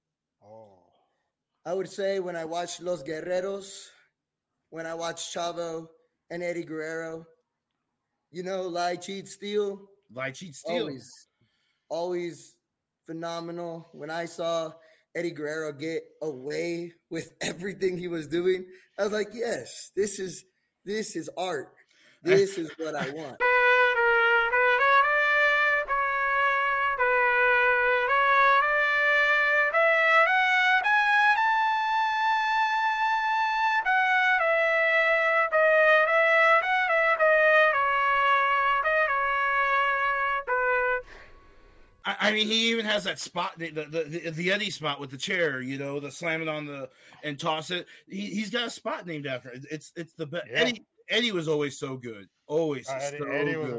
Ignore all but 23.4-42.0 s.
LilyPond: \new Staff \with { instrumentName = "trumpet" } { \time 4/4 \tempo 4 = 109 b'4 ais'4 b'8 cis''8 d''4~ | d''8 cis''2 b'4.~ | b'8 cis''4 d''2 e''8~ | e''8 fis''4 gis''4 a''4.~ |
a''2. fis''4 | e''2 dis''4 e''4 | fis''8 e''8 dis''4 cis''2 | dis''8 cis''2~ cis''8 b'4 | }